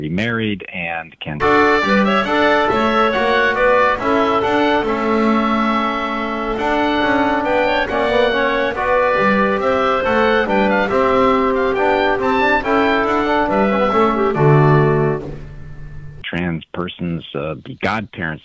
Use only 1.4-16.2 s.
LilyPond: <<
  \new Staff \with { instrumentName = "oboe" } { \time 4/4 \tempo 4 = 139 d''4. e''8 fis''4 e''4 | fis''4 d''4 e''4 fis''4 | e''1 | fis''2 g''4 fis''4~ |
fis''4 d''2 e''4 | fis''4 g''8 f''8 e''4. f''8 | g''4 a''4 g''4 fis''4 | e''2 d''2 | }
  \new Staff \with { instrumentName = "clarinet" } { \time 4/4 a'4 b'8 cis''8 d''4 cis''4~ | cis''4 b'4 a'2~ | a'1~ | a'2 b'8 cis''8 d''4 |
cis''4 b'2 c''4~ | c''4 b'4 g'2~ | g'2 a'2 | b'4 a'8 g'8 fis'2 | }
  \new Staff \with { instrumentName = "trombone" } { \time 4/4 fis'4 g'4 a'2 | fis'2 e'4 d'4 | cis'1 | d'2. cis'8 b8 |
cis'4 fis'4 g'2 | a'4 d'4 c'2 | d'4 c'8 d'8 e'4. d'8~ | d'8 cis'16 b16 cis'4 a2 | }
  \new Staff \with { instrumentName = "double bass" } { \time 4/4 d'4 g4 d'4 a4 | ais4 b4 cis'4 d'4 | a1 | d'4 cis'4 b4 ais4~ |
ais4 b4 g4 c'4 | a4 g4 c'2 | b4 c'4 cis'4 d'4 | g4 a4 d2 | }
>>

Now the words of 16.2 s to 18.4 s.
trans persons uh, be godparents,